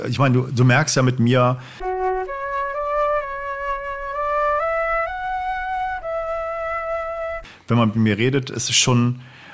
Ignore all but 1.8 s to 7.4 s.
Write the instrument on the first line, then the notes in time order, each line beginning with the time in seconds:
flute
1.80 F#4
2.27 C#5
2.74 D5
3.21 C#5
4.13 D5
4.59 E5
5.06 F#5
6.01 E5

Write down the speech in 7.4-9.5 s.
wenn man mit mir redet, ist es schon,